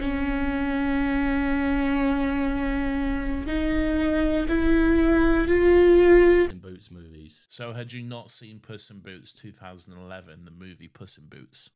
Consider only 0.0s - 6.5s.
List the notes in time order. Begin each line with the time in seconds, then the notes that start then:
0.00 C#4
3.46 D#4
4.48 E4
5.48 F4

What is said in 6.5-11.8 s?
in Boots movies. So, had you not seen Puss in Boots 2011, the movie Puss in Boots?